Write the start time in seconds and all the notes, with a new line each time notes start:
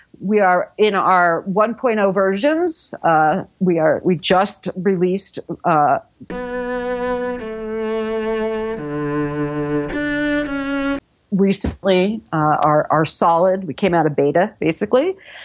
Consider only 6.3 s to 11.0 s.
6.30 B3
7.40 A3
8.77 D3
9.93 D4
10.46 C#4